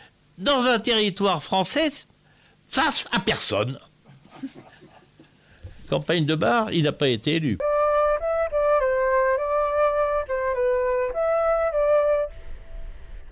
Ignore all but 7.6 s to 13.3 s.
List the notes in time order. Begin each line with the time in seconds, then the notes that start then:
7.60 D5
8.20 E5
8.51 D5
8.80 C5
9.37 D5
10.28 C5
10.54 B4
11.13 E5
11.71 D5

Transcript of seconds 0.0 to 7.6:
dans un territoire français face à personne. Campagne de bar, il n'a pas été élu.